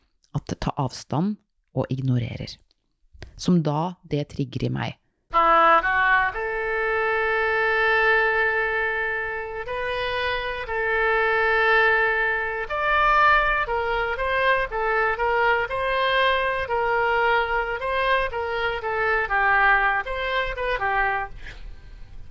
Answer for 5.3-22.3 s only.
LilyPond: \new Staff \with { instrumentName = "oboe" } { \time 4/4 \tempo 4 = 120 e'4 fis'4 a'2~ | a'1~ | a'8. b'2 a'4~ a'16~ | a'2~ a'8. d''4~ d''16~ |
d''8. ais'4 c''4 a'4 ais'16~ | ais'8. c''2 ais'4~ ais'16~ | ais'4 c''4 ais'4 a'4 | g'4. c''4 b'8 g'4 | }